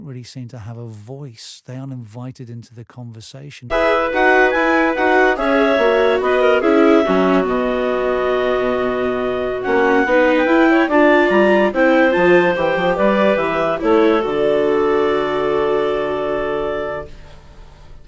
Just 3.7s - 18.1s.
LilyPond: <<
  \new Staff \with { instrumentName = "clarinet" } { \time 4/4 \tempo 4 = 144 e''4 fis''4 gis''4 fis''4 | e''2 dis''4 e''4~ | e''4 dis''2.~ | dis''2~ dis''16 fis''4.~ fis''16 |
g''4~ g''16 a''4 ais''4 g''8.~ | g''16 a''4 g''4 d''4 e''8.~ | e''16 cis''4 d''2~ d''8.~ | d''1 | }
  \new Staff \with { instrumentName = "clarinet" } { \time 4/4 b'1 | cis''2 b'8 ais'8 gis'4 | fis'1~ | fis'2.~ fis'16 b'8.~ |
b'8. cis''8 d''2 c''8.~ | c''2~ c''16 b'4.~ b'16~ | b'16 a'2.~ a'8.~ | a'1 | }
  \new Staff \with { instrumentName = "viola" } { \time 4/4 gis'4 fis'4 e'4 fis'4 | gis'4 fis'2 e'4 | cis'4 b2.~ | b2~ b16 cis'4 dis'8.~ |
dis'16 e'4 f'2 e'8.~ | e'16 f'4 g'2~ g'8.~ | g'16 e'4 fis'2~ fis'8.~ | fis'1 | }
  \new Staff \with { instrumentName = "bassoon" } { \time 4/4 e'4 dis'4 e'4 dis'4 | cis'4 ais4 b4 cis'4 | fis4 b,2.~ | b,2~ b,16 ais4 b8.~ |
b16 e'4 d'4 g4 c'8.~ | c'16 f4 e8 f8 g4 e8.~ | e16 a4 d2~ d8.~ | d1 | }
>>